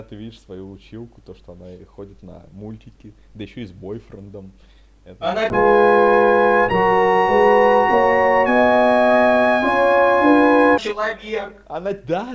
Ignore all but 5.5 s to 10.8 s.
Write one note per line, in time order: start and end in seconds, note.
5.50 6.68 G#3
5.50 6.69 F4
5.50 6.70 B4
5.50 6.69 G#5
6.69 7.28 F#3
6.69 9.61 F#4
6.69 7.27 A#4
6.69 8.45 A#5
7.27 7.87 G#3
7.27 7.86 B4
7.89 8.46 A#3
7.89 8.48 C#5
8.45 9.62 B3
8.45 9.65 D#5
8.45 10.78 G#5
9.61 10.20 C#4
9.61 10.78 F4
9.61 10.24 C#5
10.20 10.78 D4
10.20 10.78 B4